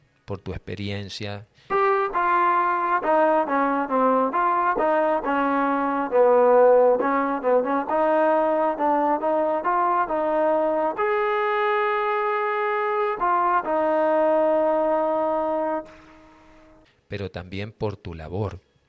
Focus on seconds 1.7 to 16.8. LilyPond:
\new Staff \with { instrumentName = "trombone" } { \time 4/4 \tempo 4 = 136 g'4 f'2 dis'4 | cis'4 c'4 f'4 dis'4 | cis'2 b2 | cis'4 b8 cis'8 dis'2 |
d'4 dis'4 f'4 dis'4~ | dis'4 gis'2.~ | gis'2 f'4 dis'4~ | dis'1 | }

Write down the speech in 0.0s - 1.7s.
por tu experiencia,